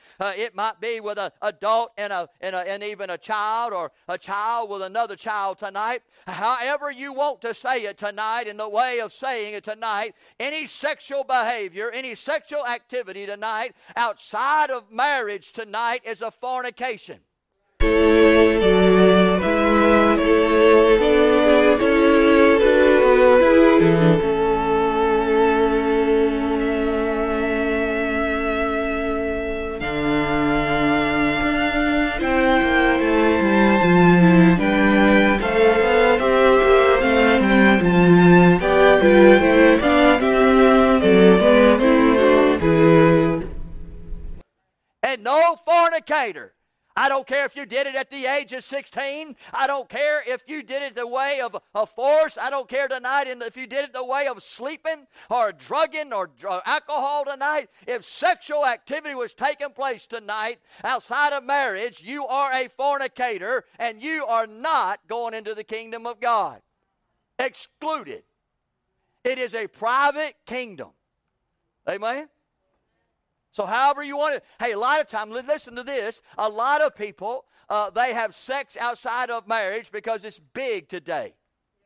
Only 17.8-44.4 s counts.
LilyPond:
<<
  \new Staff \with { instrumentName = "violin" } { \time 4/4 \tempo 4 = 75 cis''4 d''4 e''4 cis''4 | d''4 cis''4 b'4. a'8~ | a'2. e''4~ | e''2. f''4~ |
f''2 g''4 a''4~ | a''4 g''4 f''4 e''4 | f''8 g''8 a''4 g''4. f''8 | e''4 d''4 c''4 b'4 | }
  \new Staff \with { instrumentName = "violin" } { \time 4/4 a'2 b'4 a'4~ | a'8 gis'8 a'2 gis'4 | a'1~ | a'1~ |
a'2 c''2~ | c''4 b'4 c''2~ | c''2 d''8 b'8 c''8 d''8 | g'4 a'8 b'8 e'8 fis'8 gis'4 | }
  \new Staff \with { instrumentName = "viola" } { \time 4/4 e'4 fis'4 e'2 | d'4 e'4 fis'4 e'8. d'16 | cis'1~ | cis'2. d'4~ |
d'2 e'2 | f'8 e'8 d'4 a'4 g'4 | c'4 f'4 g'8 f'8 e'8 d'8 | c'4. b8 c'8 d'8 e'4 | }
  \new Staff \with { instrumentName = "cello" } { \time 4/4 a4 fis4 gis4 a4 | b4 cis'4 d'8 b8 e'8 e8 | a1~ | a2. d4~ |
d4 d'4 c'8 ais8 a8 g8 | f4 g4 a8 b8 c'8 ais8 | a8 g8 f4 b8 g8 a8 b8 | c'4 fis8 gis8 a4 e4 | }
>>